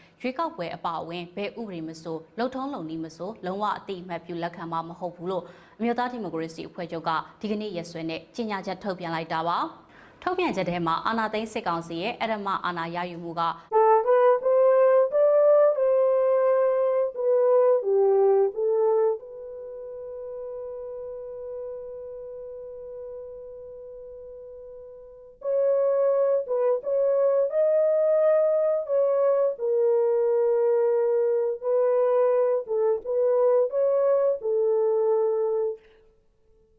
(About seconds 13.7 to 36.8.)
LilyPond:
\new Staff \with { instrumentName = "horn" } { \time 4/4 \tempo 4 = 87 a'8 b'8 c''4 d''4 c''4~ | c''4 b'4 g'4 a'4 | b'1~ | b'1~ |
b'4 cis''4. b'8 cis''4 | dis''2 cis''4 ais'4~ | ais'2 b'4. a'8 | b'4 cis''4 a'2 | }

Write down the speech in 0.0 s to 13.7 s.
ရွေးကောက်ပွဲအပါအဝင်ဘယ်ဥပဒေမဆိုလုံထုံးလုံနည်းမဆိုလုံးဝအတိအမှတ်ပြုလက်ခံမှာမဟုတ်ဘူးလို့အမျိုးသားဒီမိုကရေစီအဖွဲ့ချုပ်ကဒီကနေ့ရက်စွဲနဲ့ကြေညာချက်ထုတ်ပြန်လိုက်တာပါထုတ်ပြန်ချက်ထဲမှာအာဏာသိမ်းစစ်ကောင်စီရဲ့အရမအာဏာရယူမှုက၎